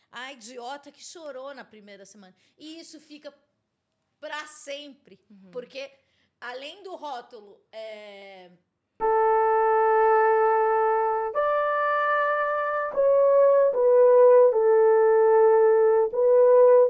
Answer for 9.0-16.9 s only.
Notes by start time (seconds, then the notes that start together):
9.00 A4
11.34 D5
12.94 C#5
13.73 B4
14.52 A4
16.12 B4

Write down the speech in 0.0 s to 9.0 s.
a idiota que chorou na primeira semana. E isso fica para sempre. Uhum. Porque, além do rótulo é,